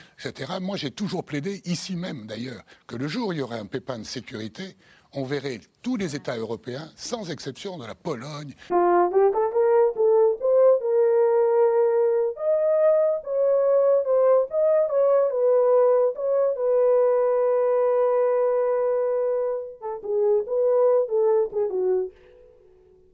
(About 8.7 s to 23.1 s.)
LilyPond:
\new Staff \with { instrumentName = "horn" } { \time 4/4 \tempo 4 = 143 f'4 g'8 a'8 ais'4 a'4 | c''4 ais'2.~ | ais'8. dis''2 cis''4~ cis''16~ | cis''8. c''4 dis''4 cis''4 b'16~ |
b'4.~ b'16 cis''4 b'4~ b'16~ | b'1~ | b'2~ b'8 a'8 gis'4 | b'4. a'4 gis'8 fis'4 | }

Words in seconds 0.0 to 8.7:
etc. Moi, j'ai toujours plaidé, ici même d'ailleurs, que le jour où il y aurait un pépin de sécurité, on verrait tous les États européens, sans exception de la Pologne